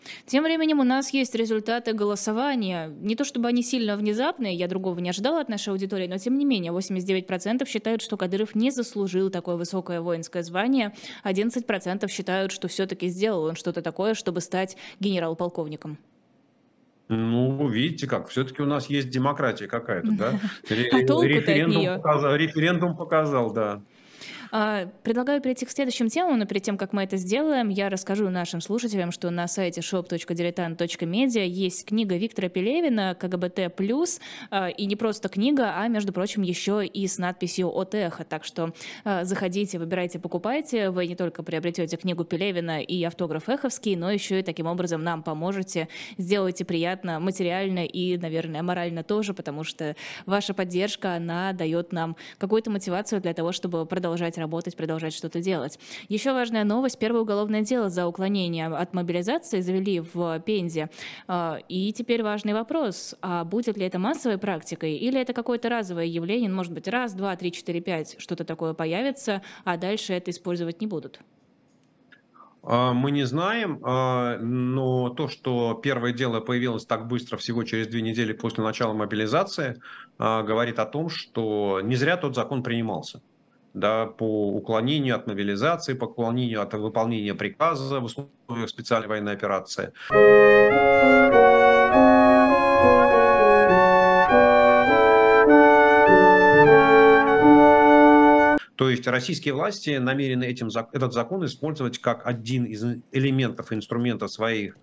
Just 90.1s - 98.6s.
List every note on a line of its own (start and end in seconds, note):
90.10 90.71 G#3
90.10 91.30 G#4
90.10 90.72 C5
90.10 90.69 D#5
90.70 91.00 C#4
90.70 91.89 C#5
90.70 91.29 F5
91.00 91.30 C4
91.30 91.90 A#3
91.30 92.49 F#4
91.30 91.91 F#5
91.89 92.49 C4
91.89 92.48 D#5
91.89 93.68 G#5
92.48 92.78 C#4
92.48 93.08 F4
92.48 94.26 C#5
92.82 93.11 B3
93.09 93.37 A#3
93.09 94.87 F#4
93.37 93.67 G#3
93.68 94.27 F#3
93.68 94.27 A5
94.28 94.87 B3
94.28 94.86 D5
94.28 95.47 G5
94.86 95.45 C#4
94.86 95.47 E4
94.86 98.58 A4
95.45 96.04 D4
95.45 96.67 D4
95.45 96.06 F#5
96.06 96.52 F#3
96.06 96.65 A5
96.52 96.64 D3
96.64 97.39 A3
96.64 97.39 C#4
96.64 97.24 G5
97.26 98.58 F#5
97.39 98.58 D4